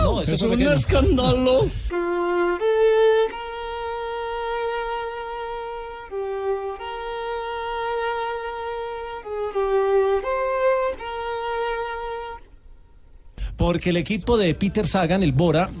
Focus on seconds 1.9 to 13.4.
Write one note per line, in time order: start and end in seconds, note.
1.90 2.59 F4
2.59 3.29 A4
3.31 6.09 A#4
6.09 6.78 G4
6.78 9.23 A#4
9.23 9.53 G#4
9.53 10.23 G4
10.23 10.93 C5
10.99 12.38 A#4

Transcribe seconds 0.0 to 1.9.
No, ese fue pequeño. escándalo!